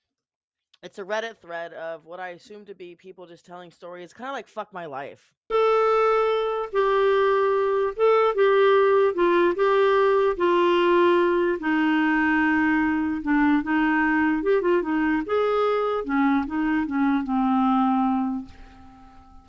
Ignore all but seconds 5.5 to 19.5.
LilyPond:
\new Staff \with { instrumentName = "clarinet" } { \time 4/4 \tempo 4 = 148 a'2. g'4~ | g'2 a'4 g'4~ | g'4 f'4 g'2 | f'2. dis'4~ |
dis'2. d'4 | dis'2 g'8 f'8 dis'4 | gis'2 cis'4 dis'4 | cis'4 c'2. | }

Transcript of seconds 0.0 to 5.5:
It's a Reddit thread of what I assume to be people just telling stories. Kind of like fuck my life.